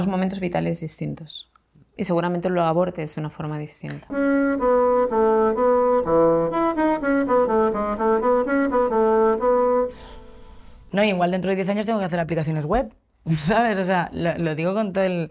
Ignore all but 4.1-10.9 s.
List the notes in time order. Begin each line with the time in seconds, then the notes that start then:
4.10 C#4
4.58 B3
5.10 A3
5.54 B3
6.04 E3
6.50 E4
6.75 D#4
7.01 C#4
7.27 B3
7.46 A3
7.73 G#3
7.97 A3
8.20 B3
8.45 C#4
8.70 B3
8.89 A3
9.39 B3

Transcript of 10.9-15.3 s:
No, igual dentro de 10 años tengo que hacer aplicaciones web, ¿sabes? O sea, lo, lo digo con todo el...